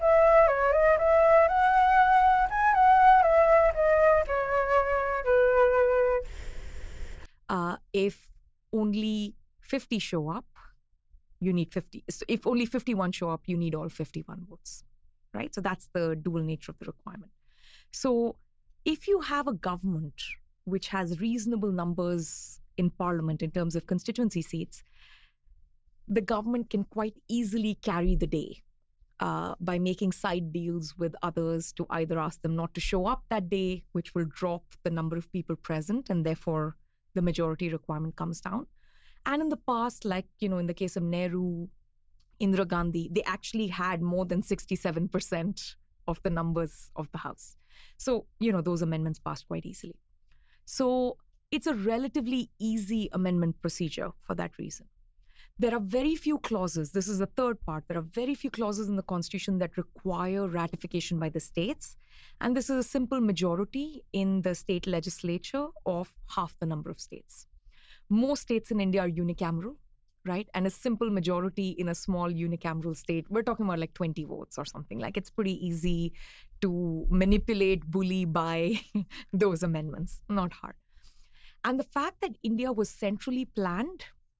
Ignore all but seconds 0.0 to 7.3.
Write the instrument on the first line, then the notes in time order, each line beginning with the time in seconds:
flute
0.00 E5
0.47 C#5
0.72 D#5
0.98 E5
1.48 F#5
2.50 G#5
2.74 F#5
3.22 E5
3.74 D#5
4.27 C#5
5.24 B4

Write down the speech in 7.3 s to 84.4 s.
Uh, if only 50 show up, you need 50. So if only 51 show up, you need all 51 votes, right? So that's the dual nature of the requirement. So if you have a government which has reasonable numbers in parliament in terms of constituency seats, the government can quite easily carry the day uh, by making side deals with others to either ask them not to show up that day, which will drop the number of people present, and therefore the majority requirement comes down. And in the past, like, you know, in the case of Nehru, Indira Gandhi, they actually had more than 67% of the numbers of the House. So, you know, those amendments passed quite easily. So it's a relatively easy amendment procedure for that reason there are very few clauses. This is the third part. There are very few clauses in the Constitution that require ratification by the states. And this is a simple majority in the state legislature of half the number of states. Most states in India are unicameral, right? And a simple majority in a small unicameral state, we're talking about like 20 votes or something. Like it's pretty easy to manipulate, bully by those amendments, not hard. And the fact that India was centrally planned